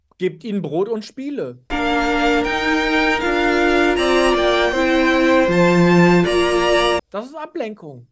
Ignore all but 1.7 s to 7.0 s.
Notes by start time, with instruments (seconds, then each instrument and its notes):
1.70 cello A#3, viola D4, violin A#4 F5
2.43 cello D#4, viola D#4, violin G5
3.20 cello D4, viola F4, violin F5
3.95 cello C4, violin D5 A#5
4.34 cello A#3, violin G5
4.72 cello C4, viola E4, violin C5
5.48 cello F3, viola F4, violin A5
6.24 cello A#3, violin D5 A#5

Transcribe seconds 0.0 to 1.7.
Gebt ihnen Brot und Spiele.